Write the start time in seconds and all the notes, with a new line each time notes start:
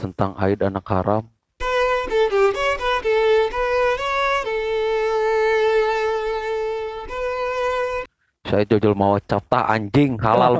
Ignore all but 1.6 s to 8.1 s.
1.60 B4
2.09 A4
2.30 G4
2.54 C#5
2.78 B4
3.02 A4
3.51 B4
3.97 C#5
4.44 A4
7.08 B4